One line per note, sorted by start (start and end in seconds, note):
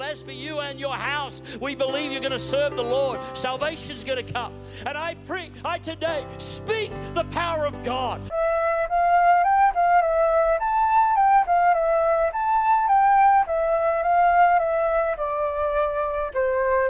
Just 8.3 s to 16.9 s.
8.30 8.87 E5
8.89 9.44 F5
9.44 9.72 G5
9.74 10.01 F5
10.01 10.58 E5
10.59 11.15 A5
11.15 11.44 G5
11.46 11.74 F5
11.74 12.31 E5
12.32 12.88 A5
12.88 13.45 G5
13.46 14.02 E5
14.02 14.59 F5
14.59 15.16 E5
15.17 16.31 D5
16.33 16.89 C5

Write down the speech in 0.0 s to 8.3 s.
As for you and your house, we believe you're going to serve the Lord. Salvation's going to come. And I pray, I today speak the power of God.